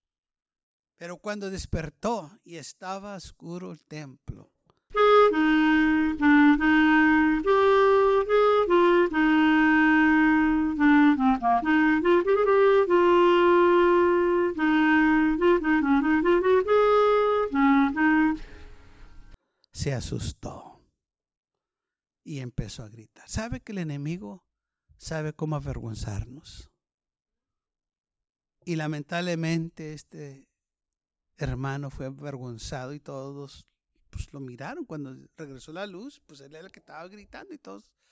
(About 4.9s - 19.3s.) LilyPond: \new Staff \with { instrumentName = "clarinet" } { \time 4/4 \tempo 4 = 143 gis'4 dis'2 d'4 | dis'2 g'2 | gis'4 f'4 dis'2~ | dis'2 d'4 c'8 ais8 |
dis'4 f'8 g'16 gis'16 g'4 f'4~ | f'2. dis'4~ | dis'4 f'8 dis'8 cis'8 dis'8 f'8 fis'8 | gis'2 cis'4 dis'4 | }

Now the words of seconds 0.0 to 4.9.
Pero cuando despertó y estaba oscuro el templo,